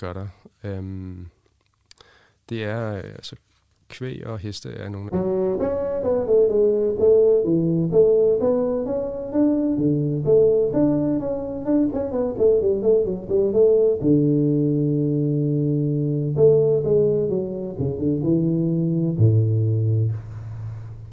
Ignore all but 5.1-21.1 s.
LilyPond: \new Staff \with { instrumentName = "tuba" } { \time 4/4 \tempo 4 = 128 fis4 cis'4 b8 a8 gis4 | a4 e4 a4 b4 | cis'4 d'4 d4 a4 | d'4 cis'4 d'8 cis'8 b8 a8 |
g8 a8 fis8 g8 a4 d4~ | d1 | a4 gis4 fis4 cis8 d8 | e2 a,2 | }